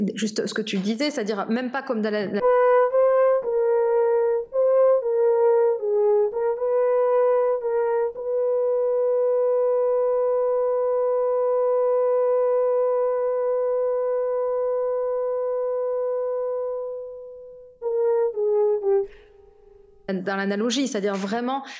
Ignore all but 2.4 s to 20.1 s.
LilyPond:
\new Staff \with { instrumentName = "horn" } { \time 4/4 \tempo 4 = 115 b'4 c''4 ais'2 | c''4 ais'4. gis'4 ais'8 | b'2 ais'4 b'4~ | b'1~ |
b'1~ | b'1~ | b'1~ | b'4. ais'4 gis'4 g'8 | }